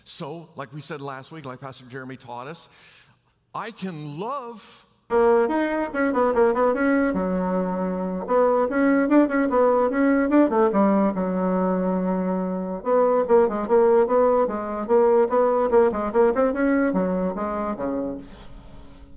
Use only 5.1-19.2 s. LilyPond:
\new Staff \with { instrumentName = "bassoon" } { \time 4/4 \tempo 4 = 147 ais4 dis'4 cis'8 b8 ais8 b8 | cis'4 fis2~ fis8. b16~ | b8. cis'4 d'8 cis'8 b4 cis'16~ | cis'8. d'8 a8 g4 fis4~ fis16~ |
fis2. b4 | ais8 gis8 ais4 b4 gis4 | ais4 b4 ais8 gis8 ais8 c'8 | cis'4 fis4 gis4 cis4 | }